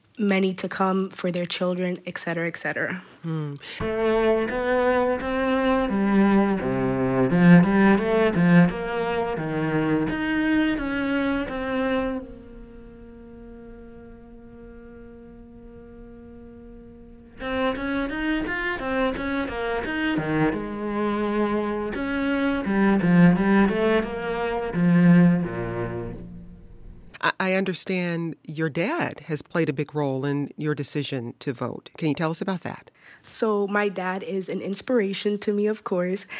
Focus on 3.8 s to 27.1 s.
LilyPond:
\new Staff \with { instrumentName = "cello" } { \time 4/4 \tempo 4 = 86 a4 b4 c'4 g4 | c4 f8 g8 a8 f8 ais4 | dis4 dis'4 cis'4 c'4 | ais1~ |
ais2.~ ais8 c'8 | cis'8 dis'8 f'8 c'8 cis'8 ais8 dis'8 dis8 | gis2 cis'4 g8 f8 | g8 a8 ais4 f4 ais,4 | }